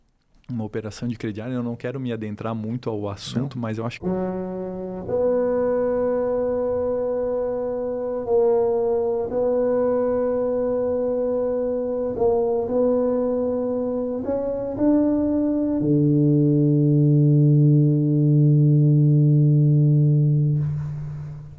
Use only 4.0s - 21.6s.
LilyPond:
\new Staff \with { instrumentName = "tuba" } { \time 4/4 \tempo 4 = 116 fis2 b2~ | b1~ | b16 ais2 b4.~ b16~ | b2.~ b8. ais16~ |
ais8. b2. cis'16~ | cis'8. d'2 d4~ d16~ | d1~ | d1 | }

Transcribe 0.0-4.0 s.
uma operação de crediário, eu não quero me adentrar muito ao assunto, mas eu acho